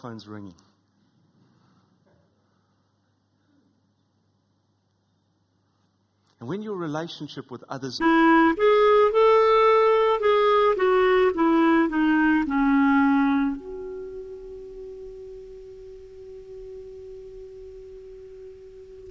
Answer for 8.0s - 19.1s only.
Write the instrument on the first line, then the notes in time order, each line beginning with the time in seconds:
clarinet
8.00 E4
8.57 G#4
9.11 A4
10.19 G#4
10.76 F#4
11.34 E4
11.88 D#4
12.46 C#4
13.56 F#4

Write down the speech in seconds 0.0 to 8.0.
phone's ringing. And when your relationship with others